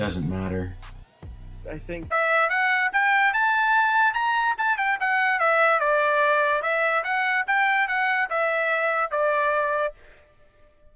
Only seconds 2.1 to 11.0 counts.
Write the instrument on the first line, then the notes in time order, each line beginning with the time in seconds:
trumpet
2.10 E5
2.49 F#5
2.92 G5
3.33 A5
4.13 A#5
4.58 A5
4.77 G5
5.00 F#5
5.39 E5
5.80 D5
6.62 E5
7.04 F#5
7.47 G5
7.87 F#5
8.29 E5
9.11 D5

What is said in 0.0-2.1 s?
doesn't matter. I think